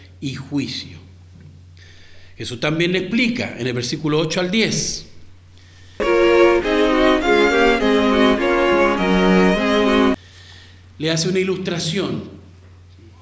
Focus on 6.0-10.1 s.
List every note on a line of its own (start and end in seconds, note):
6.00 6.62 A#3
6.00 6.62 F4
6.00 6.61 A#4
6.00 6.59 C#5
6.62 7.20 C4
6.62 7.23 D#4
6.62 6.91 G#4
6.62 7.21 D#5
6.91 7.21 F#4
7.20 7.50 G#3
7.20 7.79 C#4
7.20 7.51 F4
7.20 7.79 F5
7.50 7.79 A#3
7.50 7.79 G4
7.79 8.37 G#3
7.79 8.37 C4
7.79 8.08 G#4
7.79 8.38 D#5
8.11 8.37 F#4
8.37 8.67 A#3
8.37 9.55 C#4
8.37 8.96 F4
8.37 8.96 C#5
8.70 8.98 G#3
8.96 9.54 F#3
8.96 9.56 A#4
8.96 10.14 D#5
9.54 10.13 G#3
9.54 10.14 C4
9.54 9.86 G#4
9.86 10.14 F#4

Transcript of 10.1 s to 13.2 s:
Le hace una ilustración.